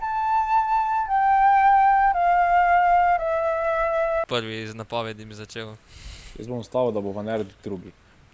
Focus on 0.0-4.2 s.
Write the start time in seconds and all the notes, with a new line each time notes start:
0.00 A5
1.07 G5
2.13 F5
3.18 E5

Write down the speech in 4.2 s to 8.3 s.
prvi z napovedimi začel? Jaz bom stavil, da bo v Nerdu drugi.